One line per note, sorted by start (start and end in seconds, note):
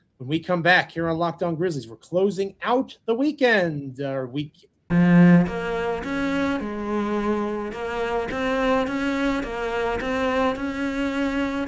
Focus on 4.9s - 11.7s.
4.90 5.46 F3
5.46 6.03 A#3
6.04 6.60 C#4
6.60 7.71 G#3
7.71 8.28 A#3
8.31 8.87 C4
8.87 9.43 C#4
9.43 9.99 A#3
10.00 10.55 C4
10.55 11.67 C#4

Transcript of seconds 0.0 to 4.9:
When we come back here on Locked On Grizzlies, we're closing out the weekend, our week